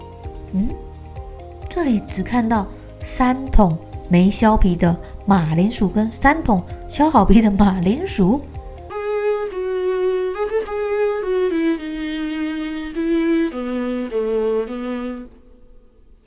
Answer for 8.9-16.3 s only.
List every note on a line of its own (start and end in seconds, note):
8.90 9.48 G#4
9.51 10.34 F#4
10.34 10.49 G#4
10.49 10.64 A4
10.66 11.22 G#4
11.22 11.50 F#4
11.50 11.78 E4
11.78 12.93 D#4
12.95 13.51 E4
13.51 14.09 B3
14.11 14.67 A3
14.67 15.25 B3